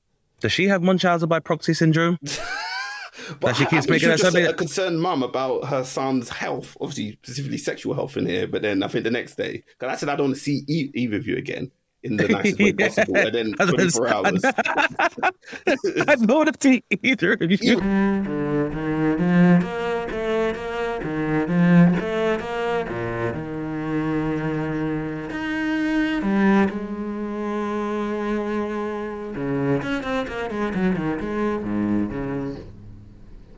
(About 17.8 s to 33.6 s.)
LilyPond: \new Staff \with { instrumentName = "cello" } { \time 4/4 \tempo 4 = 130 g4 d4 dis4 f4 | ais4 a4 ais4 dis4 | f4 a4 ais4 ais,4 | dis1~ |
dis16 dis'2 g4 gis8.~ | gis1~ | gis4 cis4 cis'8 c'8 ais8 gis8 | fis8 dis8 gis4 gis,4 cis4 | }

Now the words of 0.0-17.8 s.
does she have Munchausen by proxy syndrome? But she keeps making just a concerned mum about her son's health, obviously specifically sexual health in here. But then I think the next day, because I said I don't want to see e- either of you again in the nicest way possible, and then 24 hours. I don't want to see either of either you.